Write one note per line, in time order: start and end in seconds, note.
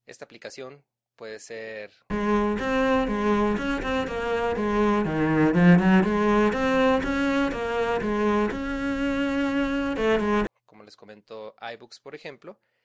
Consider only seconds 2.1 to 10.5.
2.10 2.58 G#3
2.59 3.07 C4
3.07 3.56 G#3
3.57 3.82 C#4
3.82 4.07 C4
4.07 4.56 A#3
4.56 5.05 G#3
5.05 5.54 D#3
5.54 5.79 F3
5.79 6.03 F#3
6.03 6.52 G#3
6.52 7.02 C4
7.03 7.51 C#4
7.51 8.00 A#3
8.01 8.50 G#3
8.50 9.96 C#4
9.96 10.19 A3
10.19 10.44 G#3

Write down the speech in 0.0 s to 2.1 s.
Esta aplicación puede ser,